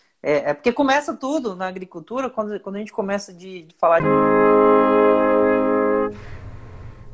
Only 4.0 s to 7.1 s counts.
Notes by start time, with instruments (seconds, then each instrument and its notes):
4.00 tuba G#3, trombone C4, horn D#4, trumpet G#4